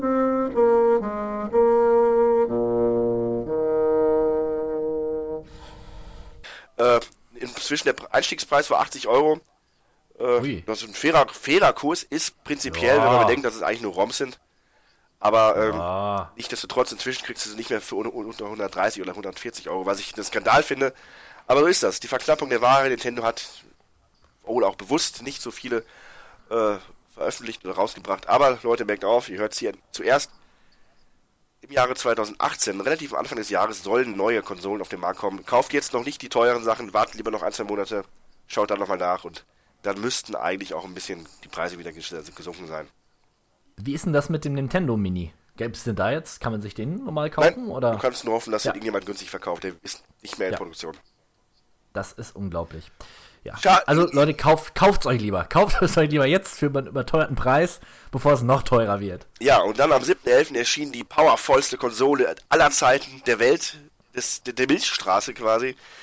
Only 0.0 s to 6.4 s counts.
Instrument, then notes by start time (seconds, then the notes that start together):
bassoon
0.00 C4
0.54 A#3
1.00 G#3
1.51 A#3
2.47 A#2
3.45 D#3